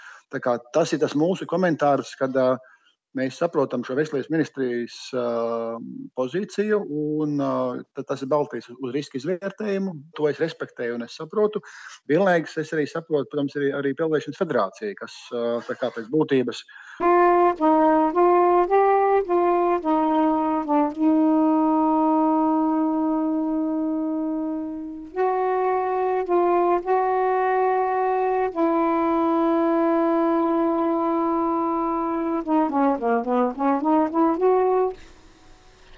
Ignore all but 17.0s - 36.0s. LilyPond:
\new Staff \with { instrumentName = "saxophone" } { \time 4/4 \tempo 4 = 107 f'4 dis'4 f'4 g'4 | f'4 dis'4. d'8 dis'4~ | dis'1~ | dis'2~ dis'8 fis'4.~ |
fis'8 f'4 fis'2~ fis'8~ | fis'8 e'2.~ e'8~ | e'2.~ e'8 dis'8 | cis'8 ais8 b8 cis'8 dis'8 e'8 fis'4 | }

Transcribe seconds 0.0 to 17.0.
Tas ir tas mūsu komentārs, kad uh, mēs saprotam šo veselības ministrijas uh, pozīciju, un uh, tas ir balstīts uz, uz riska izvērtējumu. To es respektēju un es saprotu. Vienlaikus es arī saprotu, protams, arī, arī Peldēšanas federācija, kas uh, pēc būtības uh,